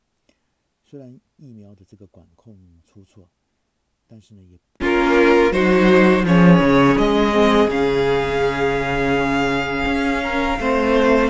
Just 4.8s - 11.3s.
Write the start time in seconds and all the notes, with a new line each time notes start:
4.80 A#3 C#4 F4 A#4
5.51 F#3 D#4 F#4 C5
6.24 F3 C#4 G#4 C#5
6.59 C#3
6.97 G#3 D#5
7.32 C4
7.67 C#3 C#4 F5
9.85 C#4
10.22 A#4
10.58 A3 C4 C5